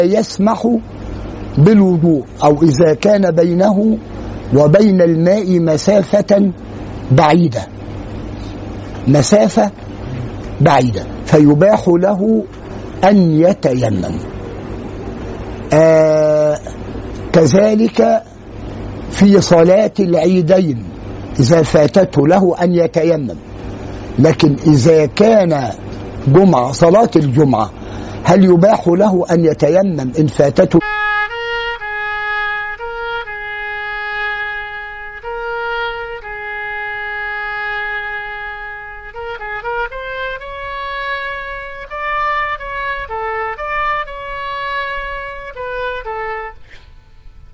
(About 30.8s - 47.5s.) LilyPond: \new Staff \with { instrumentName = "oboe" } { \time 4/4 \tempo 4 = 122 gis'4 ais'4 gis'2 | ais'4 gis'2.~ | gis'4 ais'2 gis'4~ | gis'1~ |
gis'4 ais'8 gis'8 ais'8 c''4 cis''8~ | cis''2~ cis''8 d''4. | cis''4 a'4 d''4 cis''4~ | cis''2 b'4 a'4 | }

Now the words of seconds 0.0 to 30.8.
يسمح بالوضوء أو إذا كان بينه وبين الماء مسافة بعيدة. مسافة بعيدة. فيباح له أن يتيمم. آه كذلك في صلاة العيدين إذا فاتته له أن يتيمم. لكن إذا كان جمعة صلاة الجمعة. هل يباح له أن يتيمم إن فاتته